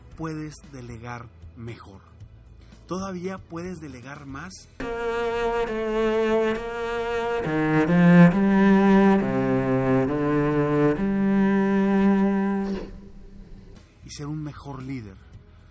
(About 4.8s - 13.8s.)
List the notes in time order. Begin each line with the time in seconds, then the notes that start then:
4.80 A#3
5.67 A3
6.55 A#3
7.45 D#3
7.88 F3
8.32 G3
9.21 C3
10.07 D3
10.97 G3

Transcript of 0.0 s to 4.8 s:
puedes delegar mejor. Todavía puedes delegar más